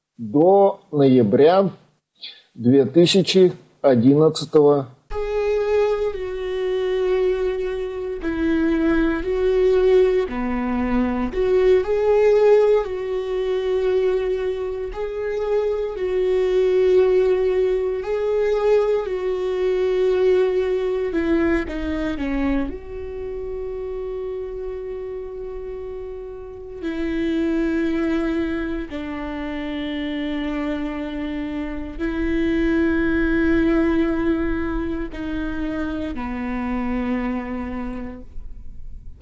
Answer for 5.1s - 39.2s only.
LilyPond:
\new Staff \with { instrumentName = "viola" } { \time 4/4 \tempo 4 = 58 gis'4 fis'2 e'4 | fis'4 b4 fis'8 gis'4 fis'8~ | fis'4. gis'4 fis'4.~ | fis'8 gis'4 fis'2 e'8 |
dis'8 cis'8 fis'2.~ | fis'4 e'2 d'4~ | d'2 e'2~ | e'4 dis'4 b2 | }